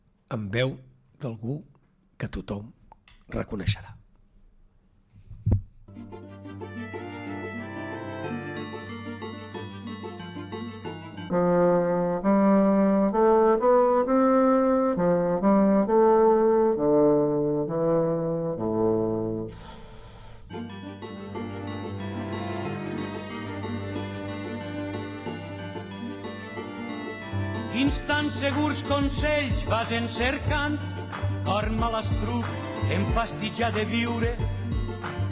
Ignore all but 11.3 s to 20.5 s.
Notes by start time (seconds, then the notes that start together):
11.30 F3
12.23 G3
13.12 A3
13.59 B3
14.05 C4
14.96 F3
15.40 G3
15.86 A3
16.76 D3
17.66 E3
18.56 A2